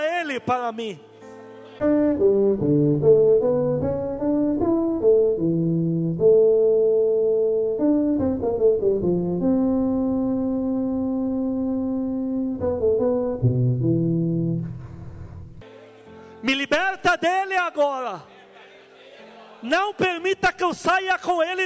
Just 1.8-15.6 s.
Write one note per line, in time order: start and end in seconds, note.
1.80 2.19 D4
2.19 2.59 G3
2.60 3.00 D3
3.02 3.41 A3
3.41 3.81 B3
3.81 4.19 C#4
4.19 4.59 D4
4.61 5.00 E4
5.00 5.37 A3
5.37 6.17 E3
6.19 7.78 A3
7.78 8.18 D4
8.19 8.39 C4
8.41 8.58 A#3
8.58 8.78 A3
8.80 9.00 G3
9.02 9.40 F3
9.40 12.60 C4
12.60 12.80 B3
12.80 12.99 A3
12.99 13.39 B3
13.41 13.80 B2
13.80 14.60 E3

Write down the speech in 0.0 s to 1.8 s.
ele para mim